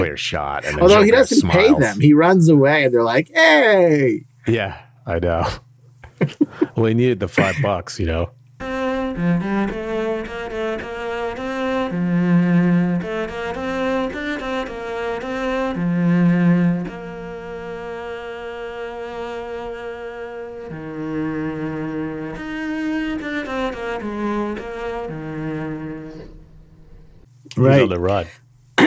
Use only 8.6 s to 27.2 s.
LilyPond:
\new Staff \with { instrumentName = "cello" } { \time 4/4 \tempo 4 = 109 c'4 f8 g8 a4 ais8 a8 | ais4 c'4 f2 | a8 ais8 c'4 d'8 c'8 ais4 | c'4 f2 ais4~ |
ais1~ | ais2 dis2~ | dis4 dis'4. d'8 c'8 ais8 | gis4 ais4 dis2 | }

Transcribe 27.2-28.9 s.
right. on the run.